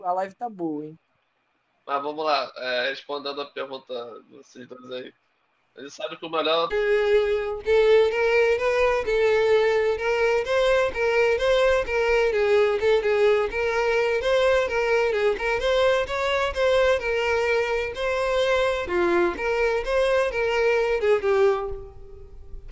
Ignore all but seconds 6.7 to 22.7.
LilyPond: \new Staff \with { instrumentName = "violin" } { \time 4/4 \tempo 4 = 128 gis'2 a'4 ais'4 | b'4 a'2 ais'4 | c''4 ais'4 c''4 ais'4 | gis'4 a'8 gis'4 ais'4. |
c''4 ais'4 gis'8 ais'8 c''4 | cis''4 c''4 ais'2 | c''2 f'4 ais'4 | c''4 ais'4. gis'8 g'4 | }